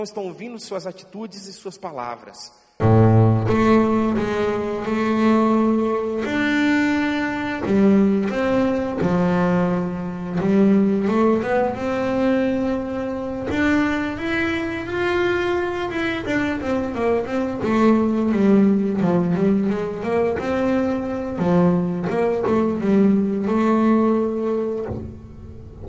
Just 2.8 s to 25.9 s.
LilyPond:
\new Staff \with { instrumentName = "double bass" } { \time 4/4 \tempo 4 = 87 a,4 a4 gis4 a4~ | a4 d'2 g4 | c'4 f2 g4 | a8 b8 c'2~ c'8 d'8~ |
d'8 e'4 f'4. e'8 d'8 | c'8 ais8 c'8 a4 g4 f8 | g8 gis8 ais8 c'4. f4 | ais8 a8 g4 a2 | }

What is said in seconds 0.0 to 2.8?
estão ouvindo suas atitudes e suas palavras.